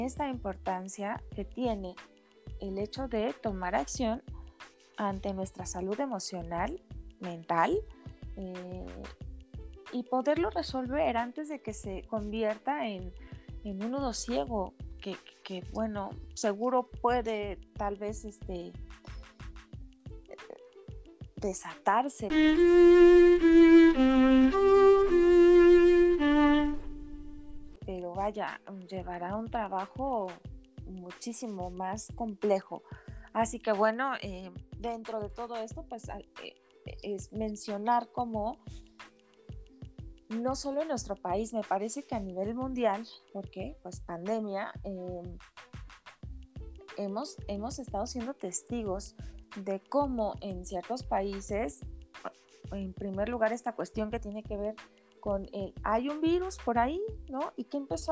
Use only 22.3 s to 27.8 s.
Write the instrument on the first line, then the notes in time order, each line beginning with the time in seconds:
viola
22.30 D#4
22.56 F4
23.41 E4
23.94 C4
24.51 G4
25.09 F4
26.18 D4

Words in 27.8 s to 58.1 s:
pero vaya, llevará un trabajo muchísimo más complejo. Así que bueno, eh, dentro de todo esto, pues eh, es mencionar cómo no solo en nuestro país, me parece que a nivel mundial, porque pues pandemia, em, hemos, hemos estado siendo testigos de cómo en ciertos países, en primer lugar, esta cuestión que tiene que ver con el, hay un virus por ahí, ¿no? ¿Y qué empezó